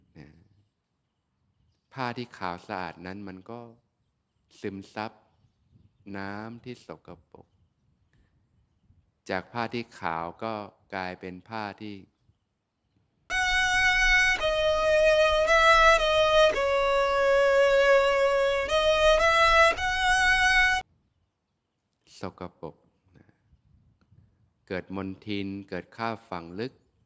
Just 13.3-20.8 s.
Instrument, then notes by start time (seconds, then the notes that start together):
violin
13.30 F#5
14.40 D#5
15.47 E5
15.98 D#5
16.54 C#5
18.68 D#5
19.19 E5
19.77 F#5